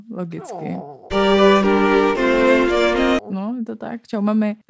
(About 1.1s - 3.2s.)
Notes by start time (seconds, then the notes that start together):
1.10 G3 G4 A#4 D5
1.36 B4
1.63 D4 G4 A#4
2.15 A3 C4 F4 C5
2.67 A#3 D5
2.94 C4 D#5